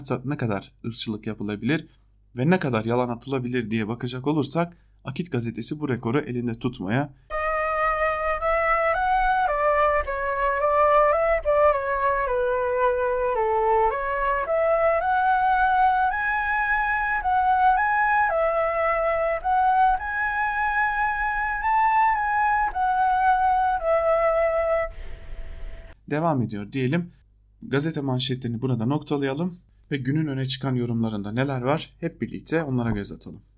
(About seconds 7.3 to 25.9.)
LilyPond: \new Staff \with { instrumentName = "flute" } { \time 4/4 \tempo 4 = 109 dis''2 e''4 fis''4 | d''4 cis''4 d''4 e''8 d''8 | cis''4 b'2 a'4 | cis''4 e''4 fis''2 |
gis''2 fis''4 gis''4 | e''2 fis''4 gis''4~ | gis''2 a''4 gis''4 | fis''2 e''2 | }